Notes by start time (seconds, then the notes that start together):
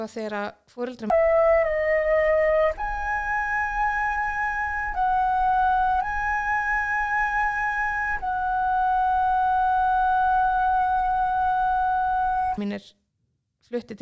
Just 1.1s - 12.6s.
1.10 E5
1.64 D#5
2.77 G#5
4.94 F#5
6.01 G#5
8.20 F#5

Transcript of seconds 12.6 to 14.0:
mínir fluttið